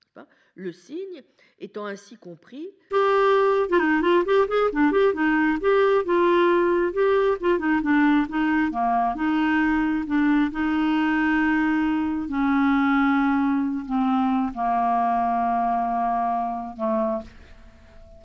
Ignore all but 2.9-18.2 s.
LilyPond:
\new Staff \with { instrumentName = "clarinet" } { \time 4/4 \tempo 4 = 134 g'4.~ g'16 f'16 dis'8 f'8 g'8 gis'8 | d'8 g'8 dis'4 g'4 f'4~ | f'4 g'4 f'8 dis'8 d'4 | dis'4 ais4 dis'2 |
d'4 dis'2.~ | dis'4 cis'2.~ | cis'8 c'4. ais2~ | ais2. a4 | }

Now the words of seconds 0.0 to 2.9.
le signe étant ainsi compris